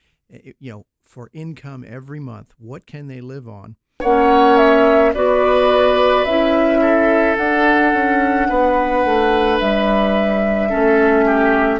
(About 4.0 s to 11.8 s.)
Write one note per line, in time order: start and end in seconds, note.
4.00 5.13 A#3
4.00 5.14 C#4
4.00 5.11 C#5
4.00 4.57 F#5
4.57 5.12 E5
5.13 6.25 B3
5.13 6.25 F#4
5.13 6.80 B4
5.13 6.24 D5
6.24 7.36 C#4
6.24 7.36 E4
6.24 7.35 E5
6.81 8.47 A4
7.36 10.69 D4
7.36 7.93 D4
7.36 9.59 F#5
7.93 8.48 C#4
8.48 9.04 B3
8.48 10.69 B4
9.04 9.60 A3
9.59 10.72 G3
9.59 11.80 E5
10.69 11.80 A3
10.69 11.80 C#4
10.69 11.24 A4
11.25 11.80 G4